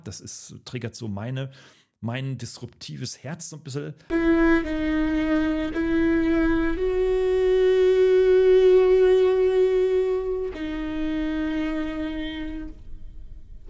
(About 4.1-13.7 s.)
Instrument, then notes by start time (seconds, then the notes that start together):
viola
4.10 E4
4.64 D#4
5.74 E4
6.76 F#4
10.53 D#4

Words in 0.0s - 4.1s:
Das ist, triggert so meine mein disruptives Herz so ein bisschen